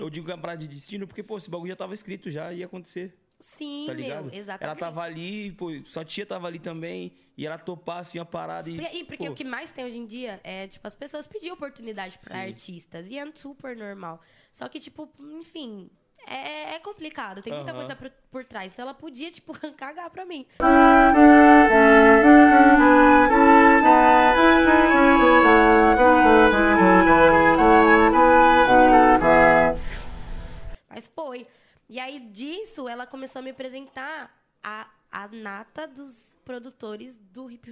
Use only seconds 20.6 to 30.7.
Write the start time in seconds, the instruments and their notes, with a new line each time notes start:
20.60 bassoon C#4, oboe E4, clarinet E4, flute G5
21.12 bassoon D4, clarinet D4, oboe A4, flute F#5
21.68 bassoon A3, clarinet C#4, flute E5
22.21 bassoon D4, clarinet D4, flute F#5
22.50 bassoon C#4
22.77 bassoon B3, oboe B4, flute G#5
23.28 bassoon C#4, clarinet E4, oboe A4, flute A5
23.80 clarinet B3, bassoon D#4, oboe B4
24.34 bassoon E4, clarinet E4, flute G#5
24.65 bassoon D#4
24.89 bassoon C#4, oboe C#5
25.18 bassoon B3
25.42 bassoon A3, flute F#5
25.96 bassoon B3, clarinet D#4, oboe B4
26.23 bassoon A3
26.50 bassoon G#3, clarinet E4, flute G#5
26.76 bassoon F#3, oboe A4
27.05 bassoon E3, oboe B4
27.31 oboe G#4
27.55 bassoon A3, oboe C#5, flute F#5
27.83 flute G#5
27.98 flute A5
28.11 bassoon B3, oboe B4, flute G#5
28.65 bassoon B2, clarinet D#4, flute F#5
28.91 oboe A4
29.19 bassoon E3, clarinet B3, oboe G#4, flute E5